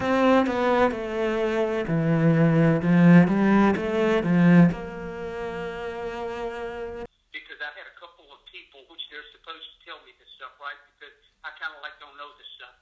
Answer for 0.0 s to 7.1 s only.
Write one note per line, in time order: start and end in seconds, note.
0.00 0.46 C4
0.46 0.91 B3
0.91 1.85 A3
1.87 2.81 E3
2.81 3.27 F3
3.27 3.74 G3
3.76 4.23 A3
4.23 4.70 F3
4.71 7.06 A#3